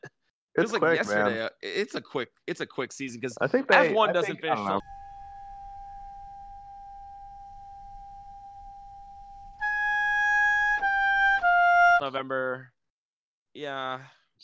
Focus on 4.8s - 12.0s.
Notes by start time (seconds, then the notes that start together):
4.80 G5
9.59 G#5
10.80 G5
11.41 F5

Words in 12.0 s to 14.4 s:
November. Yeah,